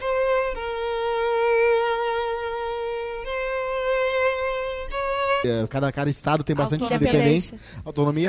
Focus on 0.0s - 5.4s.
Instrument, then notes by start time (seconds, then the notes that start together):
violin
0.00 C5
0.54 A#4
3.24 C5
4.90 C#5